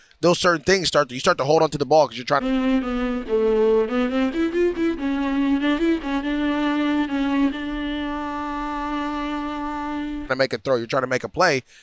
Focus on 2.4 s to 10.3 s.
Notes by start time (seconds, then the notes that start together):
2.40 C4
2.81 B3
3.28 A3
3.89 B3
4.09 C4
4.33 E4
4.52 F4
4.76 E4
4.97 C#4
5.60 D4
5.78 E4
6.02 C#4
6.23 D4
7.08 C#4
7.52 D4